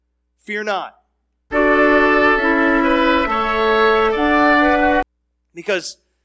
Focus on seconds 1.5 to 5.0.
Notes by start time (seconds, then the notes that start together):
1.51 D4 F#4 A4 D5
2.37 C#4 E4 E5
2.83 B4
3.25 A3 A4 C#5
4.11 D4 D5 F#5
4.60 B4
4.81 F#4